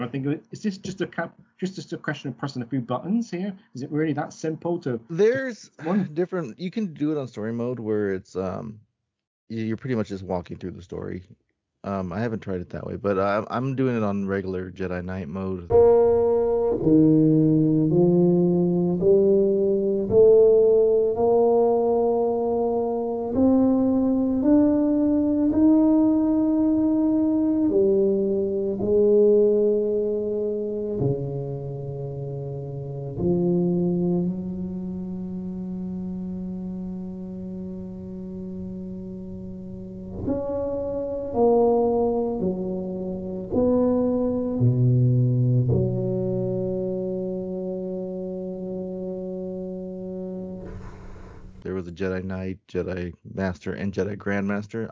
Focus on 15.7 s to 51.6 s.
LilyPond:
\new Staff \with { instrumentName = "tuba" } { \time 4/4 \tempo 4 = 55 ais4 dis4 f4 g4 | a4 ais2 c'4 | d'4 dis'2 g4 | gis2 cis2 |
f4 fis2.~ | fis2~ fis8 cis'4 ais8~ | ais8 fis4 b4 b,4 fis8~ | fis1 | }